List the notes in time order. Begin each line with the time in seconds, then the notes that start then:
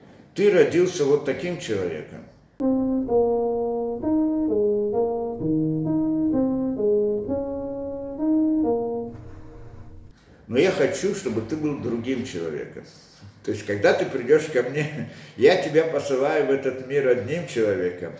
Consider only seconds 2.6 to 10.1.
2.60 C4
3.08 A#3
4.02 D#4
4.48 G#3
4.93 A#3
5.40 D#3
5.85 D#4
6.32 C4
6.76 G#3
7.27 C#4
8.18 D#4
8.63 A#3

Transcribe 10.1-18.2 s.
но я хочу, чтобы ты был другим человеком. То есть, когда ты придешь ко мне, я тебя посылаю в этот мир одним человеком,